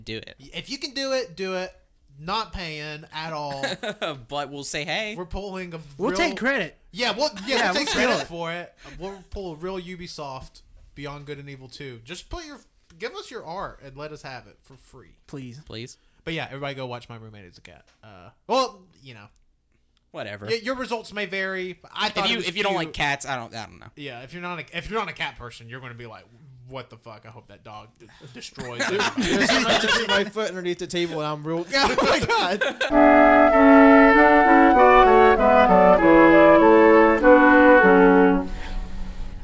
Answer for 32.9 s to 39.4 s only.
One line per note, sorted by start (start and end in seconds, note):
32.90 33.52 B3
32.90 33.51 D4
32.90 33.51 G#4
32.90 34.12 E5
33.51 34.14 C#4
33.51 34.12 C#4
33.51 34.73 A4
34.12 34.42 D4
34.12 34.45 D4
34.12 35.36 F#5
34.44 34.72 C#4
34.44 34.75 E4
34.72 35.03 B3
34.72 35.36 F#4
34.72 35.06 D5
35.04 35.35 A3
35.04 35.36 C#5
35.36 35.67 G#3
35.36 35.98 B3
35.36 35.68 B4
35.36 35.67 E5
35.68 35.98 F#3
35.68 35.96 A4
35.68 35.99 D5
35.96 36.59 E3
35.96 37.19 E4
35.96 36.57 G#4
35.96 36.30 C#5
36.31 36.58 D5
36.58 37.21 A3
36.58 37.21 A4
36.58 37.19 C#5
37.19 37.82 B3
37.19 37.80 D4
37.19 38.44 F#4
37.19 37.78 B4
37.78 38.43 F#3
37.78 38.44 C#4
37.78 38.39 A4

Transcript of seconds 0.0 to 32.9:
do it. If you can do it, do it. Not paying at all. but we'll say, hey, We're pulling a. We'll real, take credit. Yeah, we'll yeah, Yeah, we'll take we'll credit it. for it. We'll pull a real Ubisoft Beyond Good and Evil 2. Just put your give us your art and let us have it for free. Please. please. But yeah, everybody go watch My Roommate is a Cat. Uh, well, you know, Whatever. y- your results may vary. I thought if you if you don't like cats, I don't I don't know. yeah, if you're not a, if you're not a cat person, you're going to be like, what the fuck? I hope that dog d- destroys everybody. There's somebody just put my foot underneath the table, and I'm real. Oh my god!